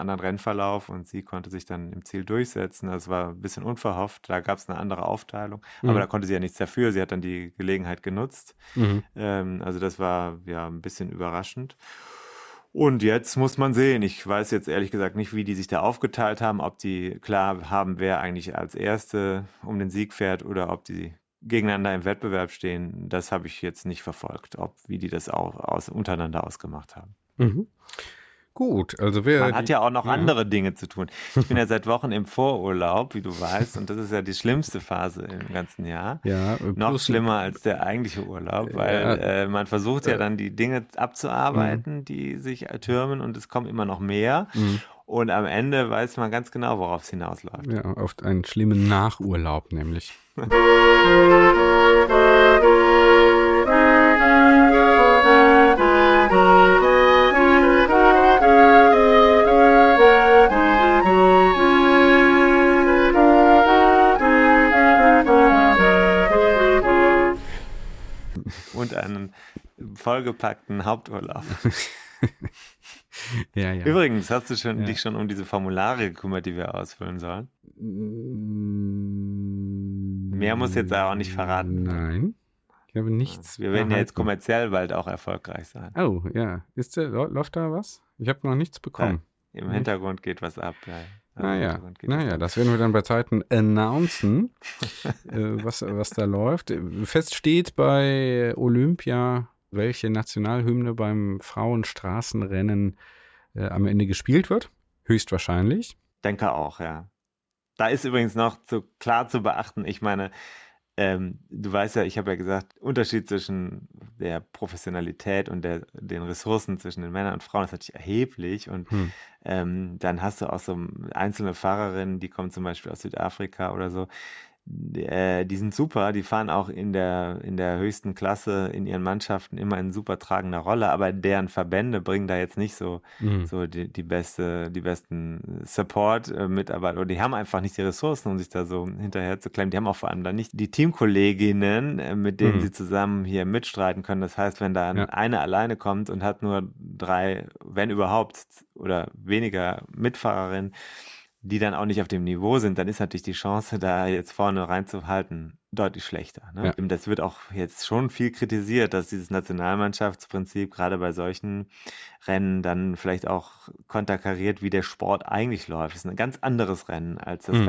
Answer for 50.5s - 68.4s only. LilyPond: <<
  \new Staff \with { instrumentName = "flute" } { \time 4/4 \tempo 4 = 114 cis''4 c''4 cis''4 dis''4 | cis''2 dis''4 f''4~ | f''4 fis''4 gis''4 ais''4 | gis''2 fis''4 f''4 |
dis''4 f''4 fis''4 gis''4 | ais''4 gis''2. | f''4 fis''4 gis''4 f''4 | fis''8 f''8 dis''2 cis''4 | }
  \new Staff \with { instrumentName = "oboe" } { \time 4/4 ais'4. a'8 ais'4 c''4 | ais'2 gis'2 | cis''2 b'4 ais'4 | dis''4 cis''8 b'8 ais'8 c''8 cis''4 |
dis''4 cis''2 c''4 | cis''2.~ cis''8 b'8 | ais'2 gis'2 | cis''2 c''4 gis'4 | }
  \new Staff \with { instrumentName = "clarinet" } { \time 4/4 f'2. fis'4 | f'2 dis'4 cis'4 | gis'4 cis'4 f'4 fis'4~ | fis'4 f'4 fis'4 gis'4~ |
gis'2 ais'4 dis'8 f'8 | fis'4 f'2.~ | f'4 fis'4 dis'4 cis'8 dis'8 | cis'4 ais'4 gis'8 fis'8 f'4 | }
  \new Staff \with { instrumentName = "bassoon" } { \time 4/4 ais4 f4 ais4 a4 | ais2 c'4 cis'4~ | cis'8 b8 ais4 gis4 fis4 | b4 cis'4 dis'4 cis'4 |
c'4 cis'4 ais4 gis4 | fis4 cis'2. | d'4 dis'4 c'4 cis'8 c'8 | ais8 gis8 fis4 gis4 cis4 | }
>>